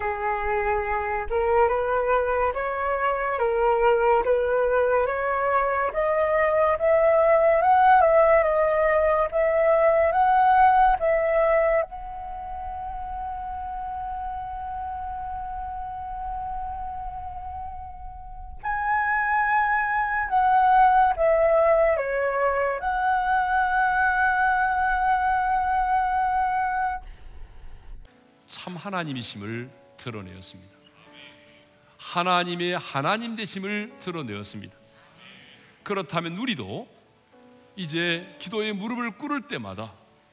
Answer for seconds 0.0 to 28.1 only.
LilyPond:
\new Staff \with { instrumentName = "flute" } { \time 4/4 \tempo 4 = 71 gis'4. ais'8 b'4 cis''4 | ais'4 b'4 cis''4 dis''4 | e''4 fis''8 e''8 dis''4 e''4 | fis''4 e''4 fis''2~ |
fis''1~ | fis''2 gis''2 | fis''4 e''4 cis''4 fis''4~ | fis''1 | }